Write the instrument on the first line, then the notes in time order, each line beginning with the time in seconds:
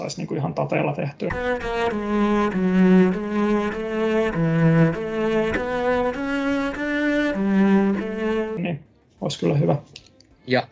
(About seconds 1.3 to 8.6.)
cello
1.31 B3
1.61 A#3
1.91 G#3
2.53 F#3
3.12 G#3
3.72 A3
4.34 E3
4.93 A3
5.56 B3
6.14 C#4
6.75 D4
7.34 G3
7.99 A3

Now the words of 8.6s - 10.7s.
niin olisi kyllä hyvä. Ja